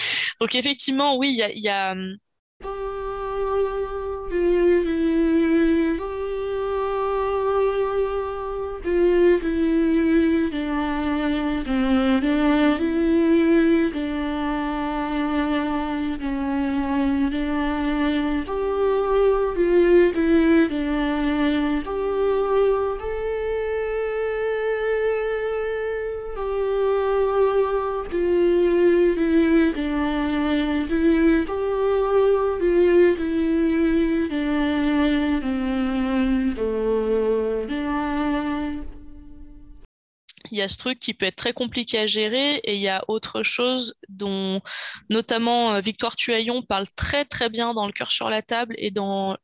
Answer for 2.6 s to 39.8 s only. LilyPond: \new Staff \with { instrumentName = "viola" } { \time 4/4 \tempo 4 = 53 g'4. f'8 e'4 g'4~ | g'4. f'8 e'4 d'4 | c'8 d'8 e'4 d'2 | cis'4 d'4 g'4 f'8 e'8 |
d'4 g'4 a'2~ | a'4 g'4. f'4 e'8 | d'4 e'8 g'4 f'8 e'4 | d'4 c'4 a4 d'4 | }